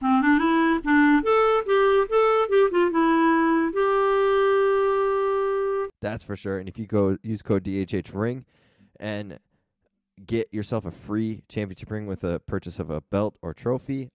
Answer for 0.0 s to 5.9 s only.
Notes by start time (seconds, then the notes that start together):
0.01 C4
0.21 D4
0.38 E4
0.84 D4
1.22 A4
1.65 G4
2.08 A4
2.48 G4
2.70 F4
2.90 E4
3.72 G4